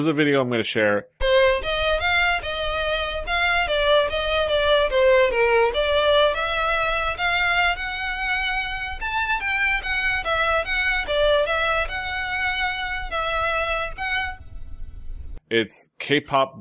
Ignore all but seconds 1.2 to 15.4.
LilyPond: \new Staff \with { instrumentName = "violin" } { \time 4/4 \tempo 4 = 146 c''4 dis''4 f''4 dis''4~ | dis''4 f''4 d''4 dis''4 | d''4 c''4 ais'4 d''4~ | d''8 e''2 f''4. |
fis''2. a''4 | g''4 fis''4 e''4 fis''4 | d''4 e''4 fis''2~ | fis''4 e''2 fis''4 | }